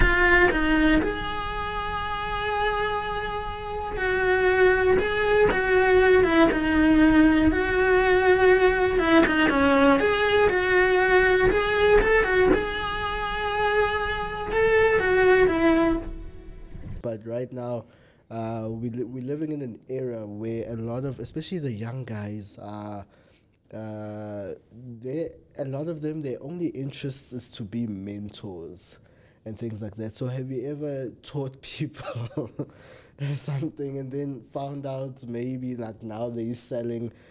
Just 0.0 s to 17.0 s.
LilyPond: \new Staff \with { instrumentName = "cello" } { \time 4/4 \tempo 4 = 120 f'4 dis'4 gis'2~ | gis'1 | fis'2 gis'4 fis'4~ | fis'8 e'8 dis'2 fis'4~ |
fis'2 e'8 dis'8 cis'4 | gis'4 fis'2 gis'4 | a'8 fis'8 gis'2.~ | gis'4 a'4 fis'4 e'4 | }